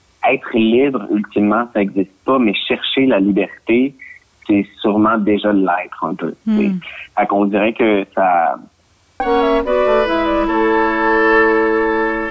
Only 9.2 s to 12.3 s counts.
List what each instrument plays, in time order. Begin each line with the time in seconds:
9.20 bassoon A#3, clarinet C#4, oboe C#5, flute F#5
9.40 flute E5
9.64 bassoon B3, clarinet F#4, oboe B4, flute D5
9.85 bassoon A3
10.05 bassoon G#3, clarinet E4, flute E5
10.25 flute D5
10.47 bassoon A3, oboe A4, flute C#5